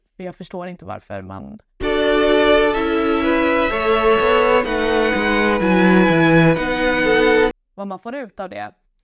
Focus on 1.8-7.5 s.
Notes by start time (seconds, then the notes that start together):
1.80 D4 F#4 A4 D5
2.73 C#4 E4 E5
3.23 B4
3.69 A3 A4 C#5
4.19 B3
4.63 A3 D#4 B4 F#5
5.15 G#3
5.60 F#3 E4 G#5
6.09 E3
6.54 B3 D#4 F#5
7.03 A4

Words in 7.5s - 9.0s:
vad man får ut av det.